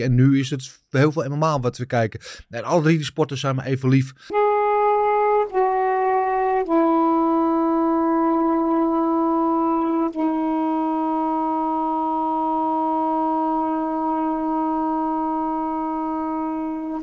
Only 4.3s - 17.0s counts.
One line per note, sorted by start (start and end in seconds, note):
4.30 5.45 G#4
5.50 6.64 F#4
6.64 10.10 E4
10.10 17.02 D#4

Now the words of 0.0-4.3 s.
En nu is het heel veel MMA wat we kijken. En alle drie die sporten zijn me even lief.